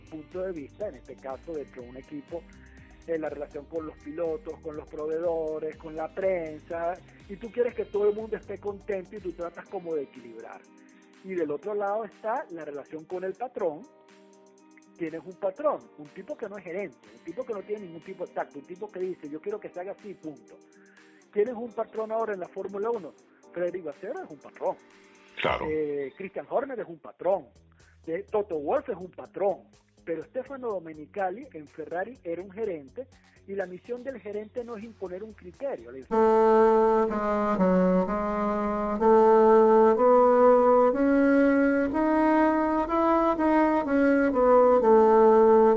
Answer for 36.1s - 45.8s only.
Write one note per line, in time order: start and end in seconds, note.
36.10 37.07 A3
37.09 37.57 G#3
37.57 38.06 F#3
38.06 38.99 G#3
38.99 39.95 A3
39.96 40.92 B3
40.92 41.88 C#4
41.92 42.87 D#4
42.87 43.36 E4
43.37 43.85 D#4
43.85 44.32 C#4
44.32 44.81 B3
44.81 45.76 A3